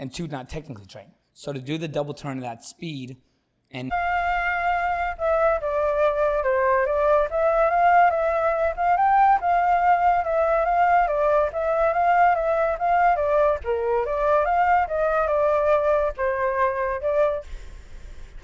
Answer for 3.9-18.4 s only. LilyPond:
\new Staff \with { instrumentName = "flute" } { \time 4/4 \tempo 4 = 142 f''2. e''4 | d''2 c''4 d''4 | e''4 f''4 e''4. f''8 | g''4 f''2 e''4 |
f''4 d''4 e''4 f''4 | e''4 f''4 d''4 ais'4 | d''4 f''4 dis''4 d''4~ | d''4 c''2 d''4 | }